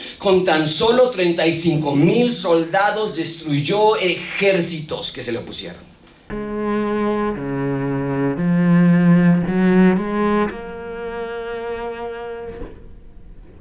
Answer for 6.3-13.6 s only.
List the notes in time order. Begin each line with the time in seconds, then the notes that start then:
6.30 G#3
7.36 C#3
8.37 F3
9.47 F#3
9.97 G#3
10.50 A#3